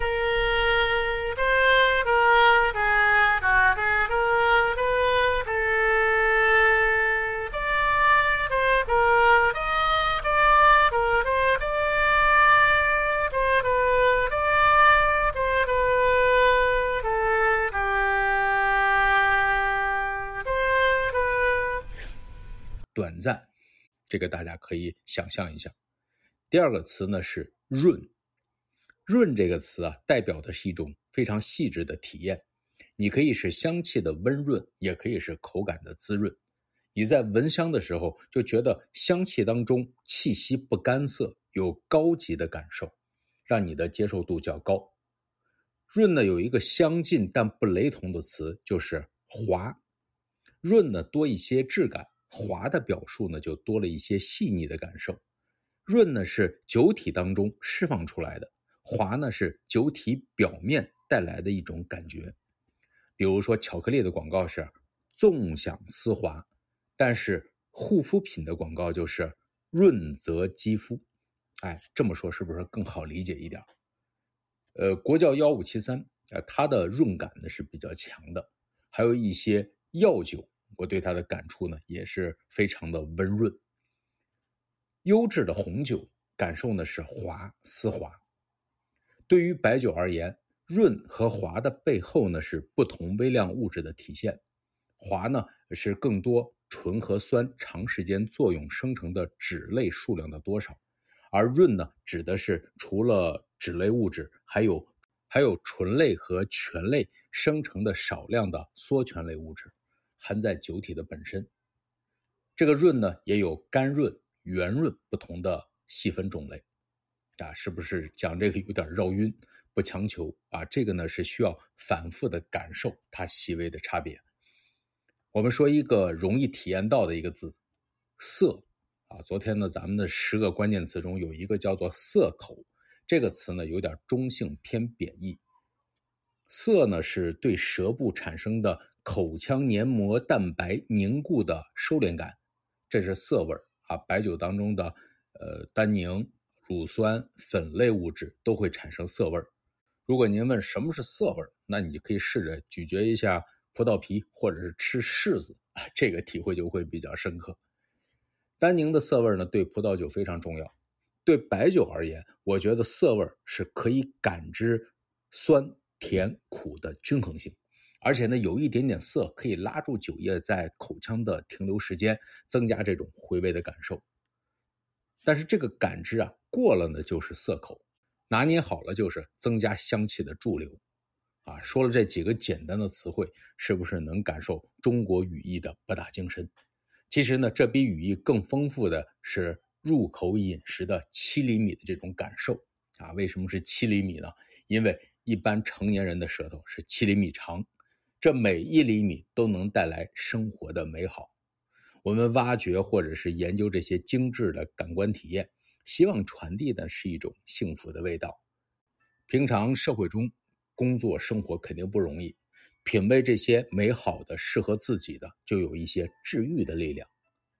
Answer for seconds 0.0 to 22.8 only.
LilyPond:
\new Staff \with { instrumentName = "oboe" } { \time 4/4 \tempo 4 = 88 ais'2 c''4 ais'4 | gis'4 fis'8 gis'8 ais'4 b'4 | a'2. d''4~ | d''8 c''8 ais'4 dis''4 d''4 |
ais'8 c''8 d''2~ d''8 c''8 | b'4 d''4. c''8 b'4~ | b'4 a'4 g'2~ | g'2 c''4 b'4 | }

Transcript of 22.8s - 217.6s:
短暂，这个大家可以想象一下。第二个词呢是润，润这个词啊，代表的是一种非常细致的体验。你可以是香气的温润，也可以是口感的滋润。你在闻香的时候，就觉得香气当中气息不干涩，有高级的感受，让你的接受度较高。润呢有一个相近但不雷同的词，就是滑。润呢多一些质感。滑的表述呢，就多了一些细腻的感受。润呢是酒体当中释放出来的，滑呢是酒体表面带来的一种感觉。比如说，巧克力的广告是纵享丝滑，但是护肤品的广告就是润泽肌肤。哎，这么说是不是更好理解一点？呃，国窖幺五七三，呃，它的润感呢是比较强的，还有一些药酒。我对它的感触呢，也是非常的温润。优质的红酒感受呢是滑丝滑。对于白酒而言，润和滑的背后呢是不同微量物质的体现。滑呢是更多醇和酸长时间作用生成的脂类数量的多少，而润呢指的是除了脂类物质，还有还有醇类和醛类生成的少量的缩醛类物质。含在酒体的本身，这个润呢也有干润、圆润不同的细分种类，啊，是不是讲这个有点绕晕？不强求啊，这个呢是需要反复的感受它细微的差别。我们说一个容易体验到的一个字，涩啊。昨天呢，咱们的十个关键词中有一个叫做涩口，这个词呢有点中性偏贬义。涩呢是对舌部产生的。口腔黏膜蛋白凝固的收敛感，这是涩味啊。白酒当中的呃单宁、乳酸、粉类物质都会产生涩味。如果您问什么是涩味，那你可以试着咀嚼一下葡萄皮，或者是吃柿子，这个体会就会比较深刻。单宁的涩味呢，对葡萄酒非常重要。对白酒而言，我觉得涩味是可以感知酸、甜、苦的均衡性，而且呢，有一点点涩可以拉住酒液在口腔的停留时间，增加这种回味的感受。但是这个感知啊，过了呢就是涩口，拿捏好了就是增加香气的驻留。啊，说了这几个简单的词汇，是不是能感受中国语义的博大精深？其实呢，这比语义更丰富的是。入口饮食的七厘米的这种感受啊，为什么是七厘米呢？因为一般成年人的舌头是七厘米长，这每一厘米都能带来生活的美好。我们挖掘或者是研究这些精致的感官体验，希望传递的是一种幸福的味道。平常社会中工作生活肯定不容易，品味这些美好的、适合自己的，就有一些治愈的力量。